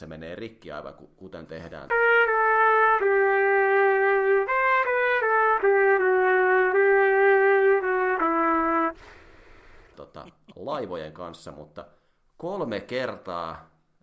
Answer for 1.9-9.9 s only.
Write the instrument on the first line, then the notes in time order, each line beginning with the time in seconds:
trumpet
1.90 A#4
2.26 A4
3.00 G4
4.47 C5
4.85 B4
5.21 A4
5.63 G4
5.99 F#4
6.74 G4
7.81 F#4
8.20 E4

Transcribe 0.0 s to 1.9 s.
se menee rikki aivan kuten tehdään